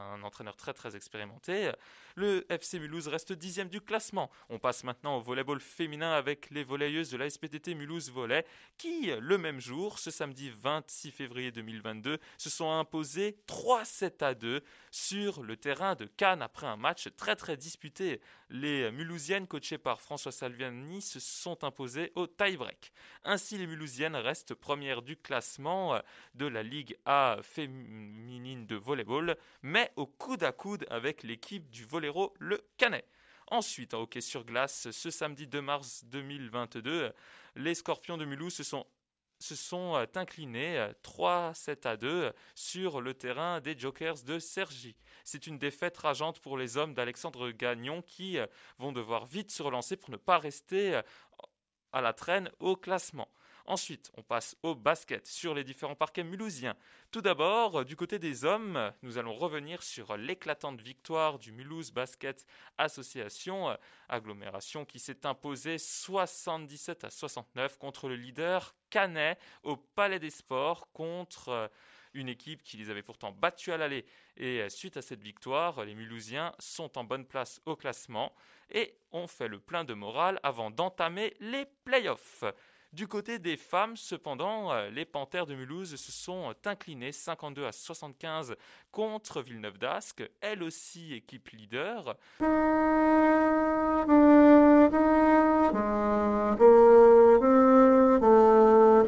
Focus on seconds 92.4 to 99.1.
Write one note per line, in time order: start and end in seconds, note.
92.40 94.06 D#4
94.06 94.90 D4
94.90 95.73 D#4
95.73 96.56 G#3
96.58 97.39 A#3
97.39 98.20 C4
98.20 99.03 A3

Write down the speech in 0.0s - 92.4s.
entraîneur très très expérimenté. Le FC Mulhouse reste dixième du classement. On passe maintenant au volleyball féminin avec les volleyeuses de la SPTT Mulhouse Volley qui, le même jour, ce samedi 26 février 2022, se sont imposées 3-7 à 2 sur le terrain de Cannes après un match très très disputé. Les Mulhousiennes coachées par François Salviani, se sont imposées au tie-break. Ainsi, les Mulhousiennes restent premières du classement euh, de la Ligue A féminine de volleyball, mais au coude à coude avec l'équipe du Voléro Le Canet. Ensuite, en hockey sur glace, ce samedi 2 mars 2022, les Scorpions de Mulhouse se sont se sont euh, inclinés 3-7 euh, à 2 sur le terrain des Jokers de Sergi. C'est une défaite rageante pour les hommes d'Alexandre Gagnon qui euh, vont devoir vite se relancer pour ne pas rester à la traîne au classement. Ensuite, on passe au basket sur les différents parquets mulhousiens. Tout d'abord, du côté des hommes, nous allons revenir sur l'éclatante victoire du Mulhouse Basket Association, agglomération qui s'est imposée 77 à 69 contre le leader Canet au Palais des Sports contre une équipe qui les avait pourtant battus à l'aller. Et suite à cette victoire, les Mulhousiens sont en bonne place au classement et ont fait le plein de morale avant d'entamer les playoffs. Du côté des femmes, cependant, euh, les Panthères de Mulhouse se sont inclinées 52 à 75 contre Villeneuve d'Ascq, elle aussi équipe leader.